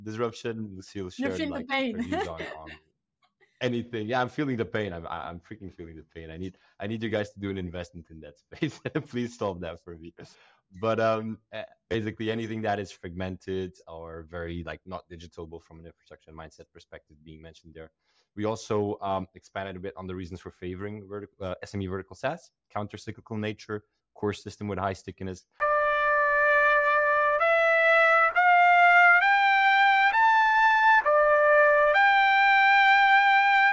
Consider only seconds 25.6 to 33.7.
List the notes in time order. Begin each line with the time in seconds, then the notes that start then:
25.60 D5
27.39 E5
28.35 F5
29.21 G5
30.12 A5
31.04 D5
31.93 G5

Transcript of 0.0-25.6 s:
Disruption. Lucile shared like on, on anything. Yeah, I'm feeling the pain. I'm I'm freaking feeling the pain. I need I need you guys to do an investment in that space. Please solve that for me. But um, eh, basically anything that is fragmented or very like not digitable from an infrastructure mindset perspective being mentioned there. We also um, expanded a bit on the reasons for favoring vertical, uh, SME vertical SaaS, counter cyclical nature, core system with high stickiness,